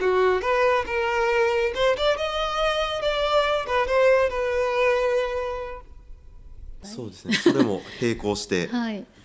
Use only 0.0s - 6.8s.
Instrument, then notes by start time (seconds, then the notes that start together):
violin
0.00 F#4
0.41 B4
0.86 A#4
1.74 C5
1.97 D5
2.17 D#5
3.01 D5
3.66 B4
3.87 C5
4.29 B4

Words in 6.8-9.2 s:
そうですね。それも並行して。はい。